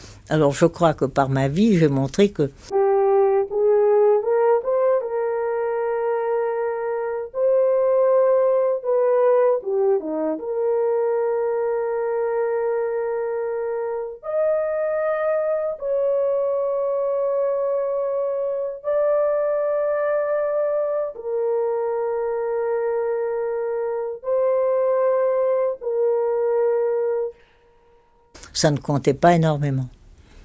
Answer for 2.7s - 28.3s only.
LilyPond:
\new Staff \with { instrumentName = "horn" } { \time 4/4 \tempo 4 = 78 g'4 gis'4 ais'8 c''8 ais'4~ | ais'2 c''2 | b'4 g'8 dis'8 ais'2~ | ais'2. dis''4~ |
dis''4 cis''2.~ | cis''4 d''2. | ais'1 | c''2 ais'2 | }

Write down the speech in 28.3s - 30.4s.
ça ne comptait pas énormément.